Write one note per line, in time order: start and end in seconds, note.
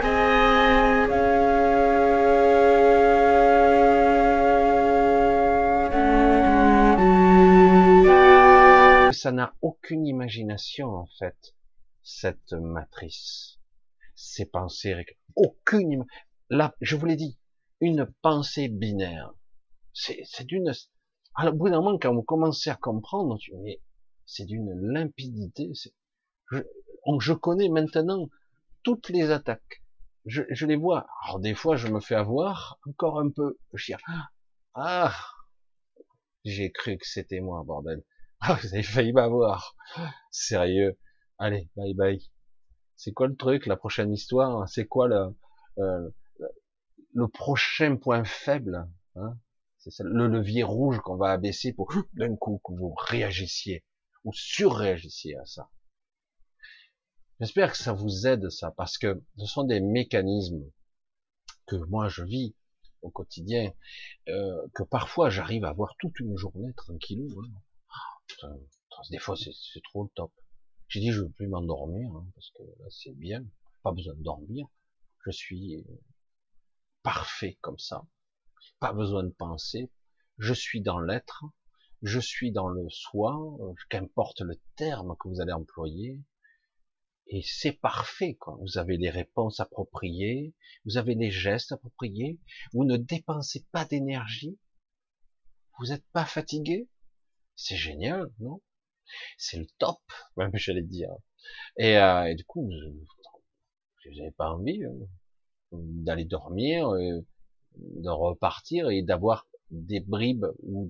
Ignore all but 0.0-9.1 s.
0.00 1.09 C4
0.00 5.91 G#4
0.00 1.07 D#5
0.00 1.07 G#5
1.07 5.91 C#4
1.07 8.03 C#5
1.07 5.90 F5
5.90 6.44 A3
5.90 6.98 C#4
5.90 6.96 F#5
6.45 6.97 G#3
6.96 8.04 F#3
6.96 9.10 F#4
6.96 8.03 A5
8.03 9.10 B3
8.03 9.10 D5
8.03 9.10 G5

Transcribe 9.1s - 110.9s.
ça n'a aucune imagination, en fait, cette matrice. Ces pensées, aucune, là, je vous l'ai dit, une pensée binaire c'est d'une, à bout d'un moment, quand vous commencez à comprendre, tu mais c'est d'une limpidité. Je, je connais maintenant toutes les attaques. Je, je, les vois. Alors des fois, je me fais avoir encore un peu. Je dis, ah, j'ai cru que c'était moi, bordel. Ah, vous avez failli m'avoir. Sérieux. Allez, bye bye. C'est quoi le truc, la prochaine histoire? C'est quoi le, euh, le prochain point faible hein? C'est le levier rouge qu'on va abaisser pour d'un coup que vous réagissiez ou surréagissiez à ça. J'espère que ça vous aide ça, parce que ce sont des mécanismes que moi je vis au quotidien, euh, que parfois j'arrive à avoir toute une journée tranquille. Hein. Des fois c'est trop le top. J'ai dit je veux plus m'endormir hein, parce que là c'est bien, pas besoin de dormir. Je suis parfait comme ça pas besoin de penser, je suis dans l'être, je suis dans le soi, qu'importe le terme que vous allez employer, et c'est parfait, quoi. Vous avez les réponses appropriées, vous avez les gestes appropriés, vous ne dépensez pas d'énergie, vous n'êtes pas fatigué, c'est génial, non? C'est le top, même j'allais dire. Et, euh, du coup, vous n'avez pas envie hein, d'aller dormir, euh, de repartir et d'avoir des bribes ou